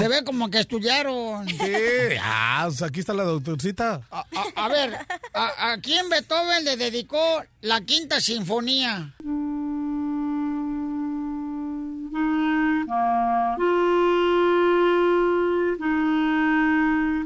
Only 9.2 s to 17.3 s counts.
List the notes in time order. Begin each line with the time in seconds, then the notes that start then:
9.20 D4
12.11 D#4
12.86 A#3
13.57 F4
15.78 D#4